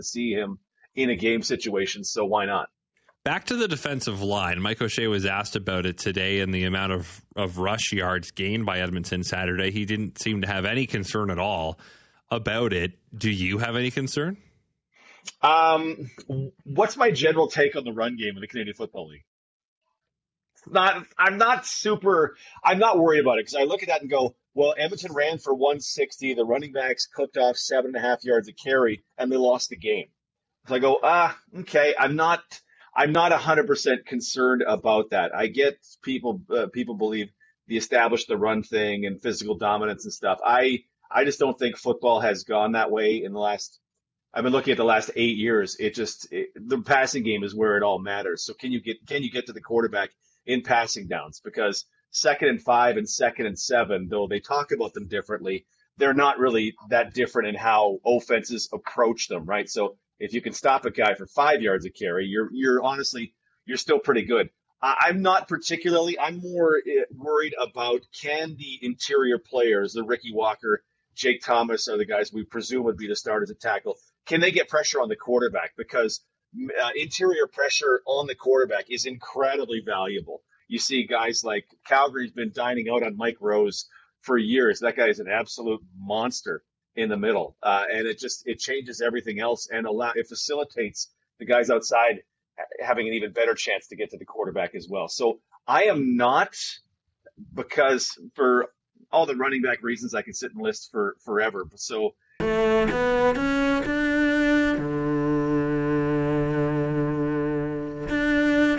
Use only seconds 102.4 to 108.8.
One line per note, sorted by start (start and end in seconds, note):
102.40 102.87 A3
102.90 103.35 B3
103.35 103.82 C#4
103.85 104.77 D4
104.77 108.08 D3
108.09 108.78 D4